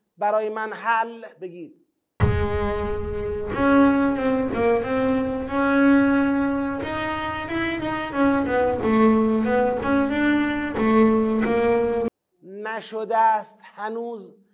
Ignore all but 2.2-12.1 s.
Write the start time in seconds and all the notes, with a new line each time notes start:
2.20 G#3
3.53 C#4
4.16 C4
4.54 A#3
4.83 C4
5.48 C#4
6.82 D#4
7.48 E4
7.80 D#4
8.13 C#4
8.46 B3
8.83 A3
9.45 B3
9.82 C#4
10.09 D4
10.77 A3
11.44 A#3